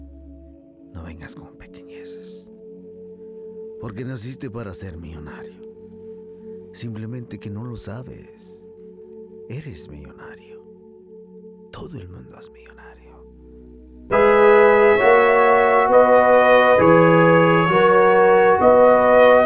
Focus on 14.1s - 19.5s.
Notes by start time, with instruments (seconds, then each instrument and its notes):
14.10 tuba G#3, trombone G#4, horn B4, trumpet E5
14.97 tuba A#3, trombone F#4, horn C#5
15.87 tuba B3, horn B4, trumpet D#5
16.78 tuba E3, trombone G#4, trumpet C#5
17.68 tuba F#3, trombone F#4, horn A#4
18.60 tuba B3, horn B4, trumpet D#5